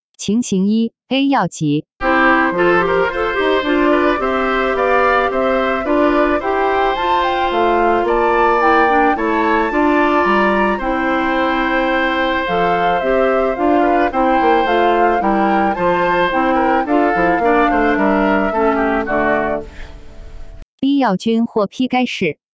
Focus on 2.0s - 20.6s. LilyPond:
<<
  \new Staff \with { instrumentName = "flute" } { \time 4/4 \tempo 4 = 109 c''2. d''4 | e''4 f''4 e''4 d''4 | g''4 a''8 g''8 f''4 a''4 | g''4 a''2 ais''4 |
g''2. f''4 | e''4 f''4 g''4 f''4 | g''4 a''4 g''4 f''4~ | f''4 e''2 d''4 | }
  \new Staff \with { instrumentName = "oboe" } { \time 4/4 g'4 a'8 ais'8 c''4. b'8 | c''4 d''4 c''4 b'4 | c''2. d''4~ | d''4 cis''4 d''2 |
c''1~ | c''4. b'8 c''2 | ais'4 c''4. ais'8 a'4 | d''8 c''8 ais'4 a'8 g'8 fis'4 | }
  \new Staff \with { instrumentName = "clarinet" } { \time 4/4 e'4 f'8 g'8 a'8 g'8 f'4 | g'2. f'4 | g'4 f'2. | e'8 d'8 e'4 f'2 |
e'2. a'4 | g'4 f'4 e'4 f'4 | e'4 f'4 e'4 f'8 e'8 | d'2 cis'4 a4 | }
  \new Staff \with { instrumentName = "bassoon" } { \time 4/4 c'4 f4 f'8 dis'8 d'4 | c'4 b4 c'4 d'4 | e'4 f'4 a4 ais4~ | ais4 a4 d'4 g4 |
c'2. f4 | c'4 d'4 c'8 ais8 a4 | g4 f4 c'4 d'8 f8 | ais8 a8 g4 a4 d4 | }
>>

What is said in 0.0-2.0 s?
情形一：A 药及